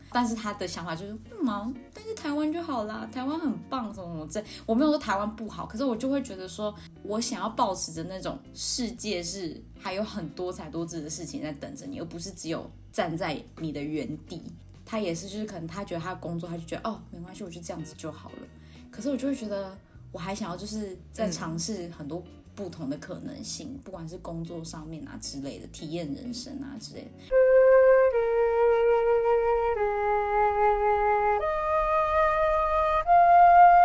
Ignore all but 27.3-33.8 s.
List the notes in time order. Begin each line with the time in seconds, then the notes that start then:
27.30 C5
28.11 A#4
29.75 G#4
31.39 D#5
33.04 F5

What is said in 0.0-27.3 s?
但是他的想法就是，嗯啊，但是台湾就好啦，台湾很棒，什么什么这，我没有说台湾不好，可是我就会觉得说，我想要保持着那种世界是还有很多彩多姿的事情在等着你，而不是只有站在你的原地。他也是，就是可能他觉得他的工作，他就觉得哦，没关系，我就这样子就好了。可是我就会觉得，我还想要就是在尝试很多不同的可能性，不管是工作上面啊之类的，体验人生啊之类的。